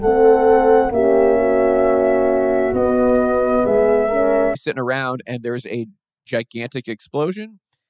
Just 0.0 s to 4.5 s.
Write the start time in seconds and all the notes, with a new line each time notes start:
0.00 A3 C4 A4 F#5
0.90 A#3 C#4 G4 E5
1.39 F#4
2.73 B3 D#5
3.63 G#3 G#4 E5
4.08 C#4 A#4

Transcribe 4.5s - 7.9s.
sitting around, and there's a gigantic explosion,